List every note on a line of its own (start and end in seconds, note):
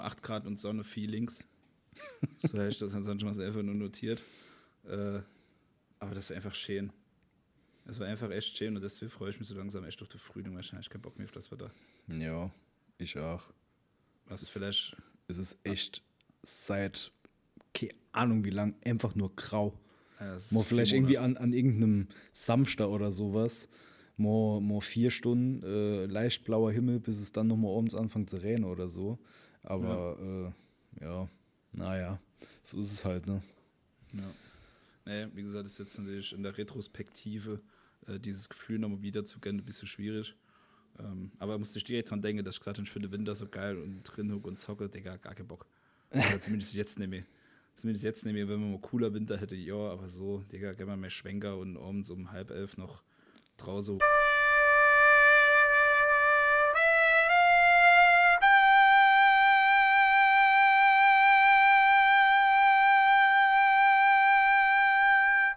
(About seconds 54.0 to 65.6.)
54.00 56.74 D5
56.74 57.29 E5
57.29 58.39 F5
58.40 65.56 G5